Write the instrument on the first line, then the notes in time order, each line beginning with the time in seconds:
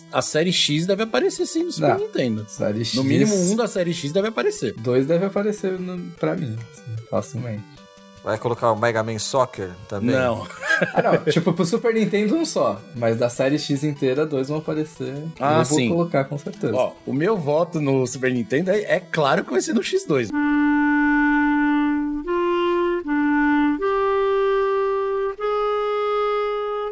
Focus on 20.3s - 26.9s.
clarinet
20.30 D4
22.24 F4
23.04 D4
23.79 G4
25.37 G#4